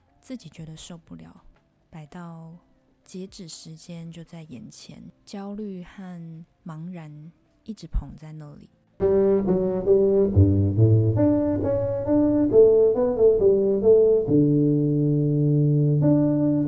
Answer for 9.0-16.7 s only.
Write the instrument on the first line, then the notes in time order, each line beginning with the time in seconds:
tuba
9.00 G3
9.46 F#3
9.85 G3
10.34 G2
10.76 A2
11.16 D4
11.63 C#4
12.05 D4
12.51 A3
12.94 B3
13.16 A3
13.39 G3
13.82 A3
14.27 D3
16.01 D4